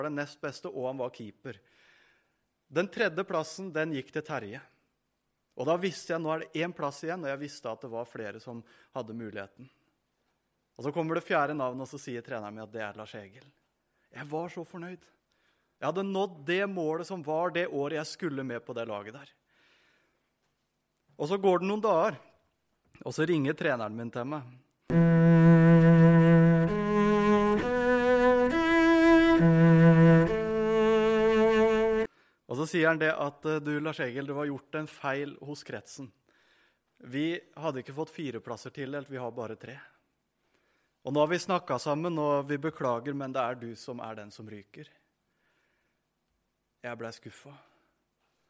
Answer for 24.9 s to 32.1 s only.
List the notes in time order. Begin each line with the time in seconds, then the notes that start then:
24.90 E3
26.67 G#3
27.61 B3
28.51 E4
29.39 E3
30.26 A3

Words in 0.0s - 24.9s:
den nest beste, og han var keeper. Den tredje plassen den gikk til Terje. Og da visste jeg nå er det én plass igjen, og jeg visste at det var flere som hadde muligheten. Og Så kommer det fjerde navnet, og så sier treneren min at det er Lars Egil. Jeg var så fornøyd. Jeg hadde nådd det målet som var det året jeg skulle med på det laget der. Og så går det noen dager, og så ringer treneren min til meg.